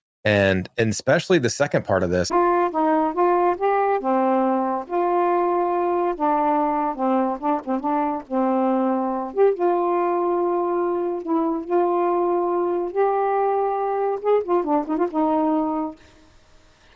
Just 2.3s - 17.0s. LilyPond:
\new Staff \with { instrumentName = "saxophone" } { \time 4/4 \tempo 4 = 141 f'4 dis'4 f'4 g'4 | c'2 f'2~ | f'4 d'2 c'4 | d'8 c'8 d'4 c'2~ |
c'8 g'8 f'2.~ | f'4 e'4 f'2~ | f'4 g'2. | gis'8 f'8 d'8 dis'16 f'16 dis'2 | }